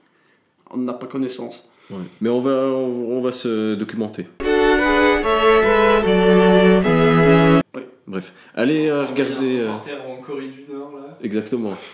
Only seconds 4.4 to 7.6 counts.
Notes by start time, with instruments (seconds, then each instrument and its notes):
4.40 cello D4, viola F#4, violin A4 F#5
4.78 viola G#4, violin B4
5.22 cello A3, viola A4, violin C#5 E5
5.64 cello G#3, violin B4
6.01 cello F#3, viola F#4, violin A4 D5
6.83 cello E3, viola B3, violin G#4 E5
7.23 viola C#4